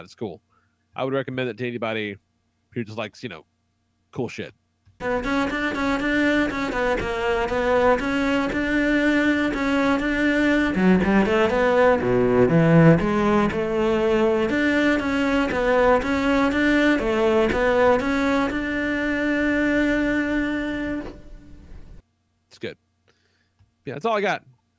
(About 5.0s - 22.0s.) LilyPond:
\new Staff \with { instrumentName = "cello" } { \time 4/4 \tempo 4 = 120 b8 cis'8 d'8 cis'8 d'4 cis'8 b8 | ais4 b4 cis'4 d'4~ | d'4 cis'4 d'4. fis8 | g8 a8 b4 b,4 e4 |
gis4 a2 d'4 | cis'4 b4 cis'4 d'4 | a4 b4 cis'4 d'4~ | d'1 | }